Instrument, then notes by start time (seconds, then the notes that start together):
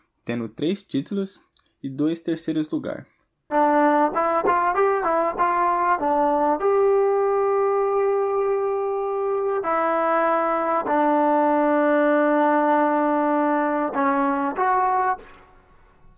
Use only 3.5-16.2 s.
trombone
3.50 D4
4.14 E4
4.46 F4
4.74 G4
5.03 E4
5.38 F4
5.99 D4
6.59 G4
9.63 E4
10.86 D4
13.94 C#4
14.56 F#4